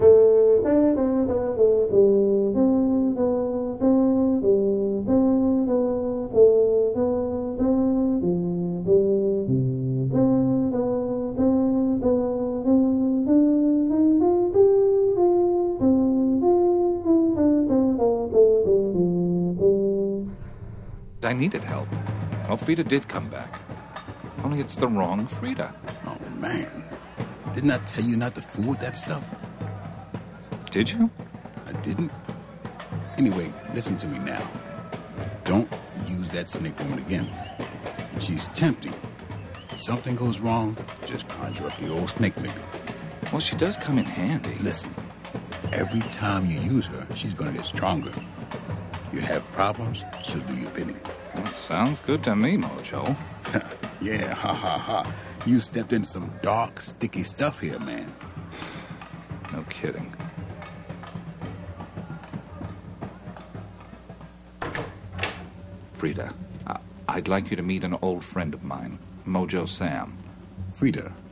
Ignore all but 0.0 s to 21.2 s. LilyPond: \new Staff \with { instrumentName = "tuba" } { \time 4/4 \tempo 4 = 95 a4 d'8 c'8 b8 a8 g4 | c'4 b4 c'4 g4 | c'4 b4 a4 b4 | c'4 f4 g4 c4 |
c'4 b4 c'4 b4 | c'4 d'4 dis'8 f'8 g'4 | f'4 c'4 f'4 e'8 d'8 | c'8 ais8 a8 g8 f4 g4 | }